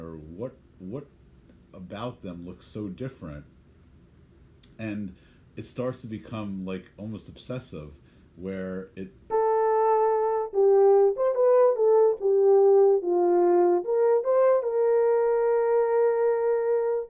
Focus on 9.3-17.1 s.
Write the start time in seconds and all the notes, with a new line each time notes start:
9.30 A4
10.53 G4
11.16 C5
11.35 B4
11.75 A4
12.20 G4
13.01 F4
13.84 A#4
14.24 C5
14.62 A#4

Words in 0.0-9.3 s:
or what what about them looks so different and it starts to become like almost obsessive where it